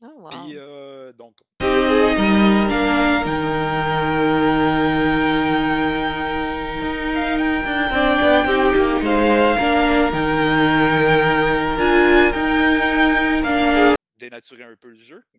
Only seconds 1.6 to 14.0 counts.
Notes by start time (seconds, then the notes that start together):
1.60 C4 D#4 G4 D#5
1.88 G#4
2.16 G3 A#4
2.68 A#3 D4 F5
3.24 D#3 D#4 G5
6.81 D#4
7.14 F5
7.38 G5
7.64 D4
7.90 C4 D4 D5
8.21 B3
8.44 C4 D#4 G4
8.75 A#3
9.01 G#3 C5 F5
9.57 A#3 D4 A#4
10.11 D#3 D#4 G5
11.77 D4 F4 G#5
12.32 D#4 G5
13.43 A#3 D4 F5
13.74 G#4